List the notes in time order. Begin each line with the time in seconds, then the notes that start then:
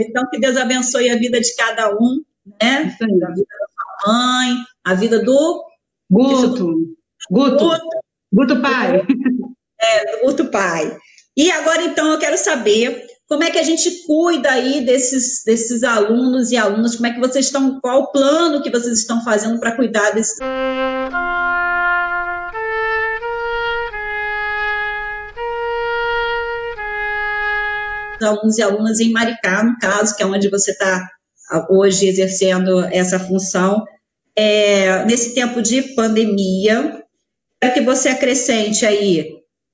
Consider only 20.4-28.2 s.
20.40 C4
21.11 F4
22.52 A4
23.20 A#4
23.91 G#4
25.36 A#4
26.76 G#4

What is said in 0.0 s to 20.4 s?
Então, que Deus abençoe a vida de cada um, né? A vida da sua mãe, a vida do Guto. Guto. Guto, Guto pai. É, do Guto pai. E agora, então, eu quero saber como é que a gente cuida aí desses, desses alunos e alunas? Como é que vocês estão, qual o plano que vocês estão fazendo para cuidar desses